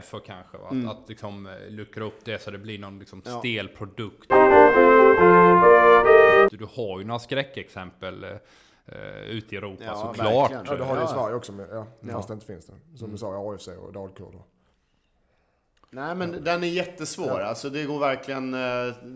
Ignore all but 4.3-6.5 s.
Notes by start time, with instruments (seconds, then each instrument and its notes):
4.30 tuba C4, trombone D#4, horn G4, trumpet C5
4.50 tuba A#3, trombone D4
4.73 tuba A3, trombone C4, horn F4
4.97 horn G4
5.17 tuba F3, trombone F4, horn A4
5.61 tuba A#3, horn A#4, trumpet D5
6.03 tuba A3, trombone G4, trumpet D#5
6.28 tuba G3